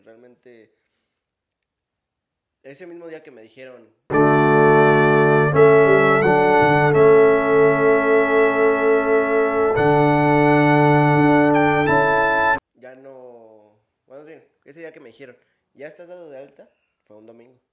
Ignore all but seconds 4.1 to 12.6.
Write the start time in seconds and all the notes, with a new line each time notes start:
4.10 D3 A3 F#4 D5
5.51 A3 C#4 A4 E5
5.86 G3
6.22 F#3 D4 F#5
6.61 D3
6.92 A3 C#4 E5
9.75 D3 D4 F#5
11.14 D4
11.53 G5
11.85 C#4 E4 A5